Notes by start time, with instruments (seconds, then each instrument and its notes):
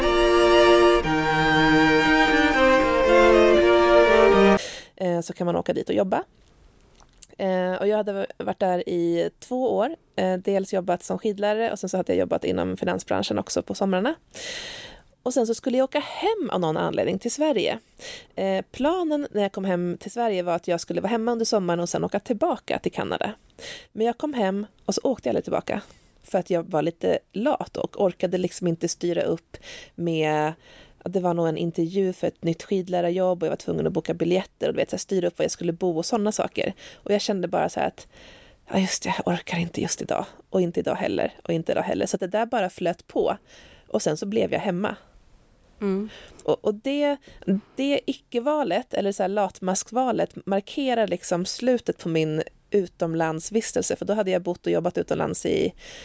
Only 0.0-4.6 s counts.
0.00 cello A#3, viola F4, violin D5 A#5
1.02 cello D#3, viola D#4, violin A#4 G5
2.04 cello D#4
2.30 cello D4
2.54 cello C4, violin C5
2.82 cello A#3
3.04 cello A3, viola F4, violin F5
3.31 violin D#5
3.52 violin D5
3.59 cello A#3, violin A#4
4.05 cello A3, viola G4
4.32 cello G3, violin D#5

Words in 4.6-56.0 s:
Eh, så kan man åka dit och jobba. Eh, och jag hade varit där i två år. Eh, dels jobbat som skidlärare och sen så hade jag jobbat inom finansbranschen också på somrarna. Och sen så skulle jag åka hem av någon anledning till Sverige. Eh, planen när jag kom hem till Sverige var att jag skulle vara hemma under sommaren och sen åka tillbaka till Kanada. Men jag kom hem och så åkte jag aldrig tillbaka. För att jag var lite lat och orkade liksom inte styra upp med det var nog en intervju för ett nytt skidlärarjobb och jag var tvungen att boka biljetter och du vet, så här, styra upp var jag skulle bo och sådana saker. Och jag kände bara så här att ja just det, jag orkar inte just idag och inte idag heller och inte idag heller. Så det där bara flöt på och sen så blev jag hemma. Mm. Och, och, det, det icke-valet, eller så här latmaskvalet, markerar liksom slutet på min utomlandsvistelse. För då hade jag bott och jobbat utomlands i